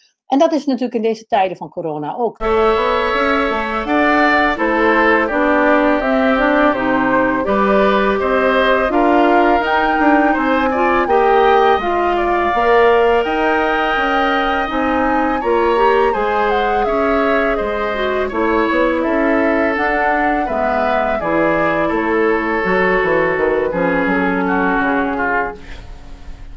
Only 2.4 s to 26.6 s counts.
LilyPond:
<<
  \new Staff \with { instrumentName = "flute" } { \time 4/4 \tempo 4 = 83 e''2 fis''4 c''4 | d''4 e''8 d''8 c''4 d''4 | dis''4 f''4 g''4 gis''4 | g''4 f''2 g''4~ |
g''4 gis''4 ais''4 gis''8 fis''8 | e''4 dis''4 cis''4 e''4 | fis''4 e''4 d''4 cis''4~ | cis''4 b'4 a'4 gis'4 | }
  \new Staff \with { instrumentName = "oboe" } { \time 4/4 cis''2 d''4 a'4 | g'2. b'4 | c''4 ais'2 c''8 d''8 | dis''4. d''4. dis''4~ |
dis''2 cis''4 c''4 | cis''4 c''4 cis''4 a'4~ | a'4 b'4 gis'4 a'4~ | a'4. gis'4 fis'4 f'8 | }
  \new Staff \with { instrumentName = "clarinet" } { \time 4/4 a'2. e'4 | d'4 c'8 d'8 dis'4 g'4~ | g'4 f'4 dis'4. f'8 | g'4 f'4 ais'2~ |
ais'4 dis'4 f'8 g'8 gis'4~ | gis'4. fis'8 e'2 | d'4 b4 e'2 | fis'4. cis'2~ cis'8 | }
  \new Staff \with { instrumentName = "bassoon" } { \time 4/4 a8 b8 cis'8 a8 d'4 a4 | b4 c'4 c4 g4 | c'4 d'4 dis'8 d'8 c'4 | ais4 gis4 ais4 dis'4 |
cis'4 c'4 ais4 gis4 | cis'4 gis4 a8 b8 cis'4 | d'4 gis4 e4 a4 | fis8 e8 dis8 f8 fis4 cis4 | }
>>